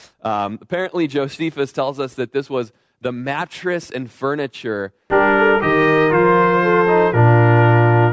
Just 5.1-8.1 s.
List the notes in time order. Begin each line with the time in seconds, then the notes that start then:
5.10 G3 D4 G4 A#4
5.38 A4
5.60 D#3 G4 A#4 D#5
6.10 F3 F4 C5
6.63 A4
6.87 D#4
7.12 A#2 D4 F4 A#4